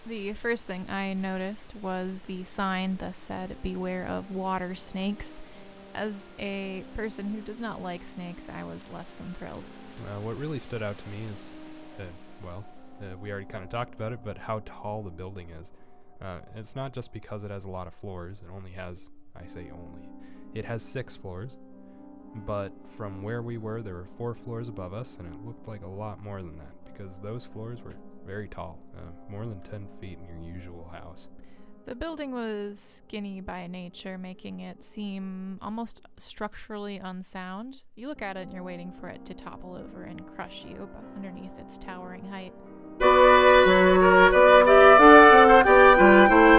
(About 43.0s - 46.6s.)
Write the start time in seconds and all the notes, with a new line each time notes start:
43.00 B3 F#4 B4 D5
43.65 F#3 C#5
44.01 A#4
44.31 B3 B4 D5
44.65 G4 D5 E5
44.97 D4 A4 F#5
45.30 C4
45.47 C5
45.63 B3 G4 D5 G5
45.95 G3 F4 B4
46.27 A3 E4 C5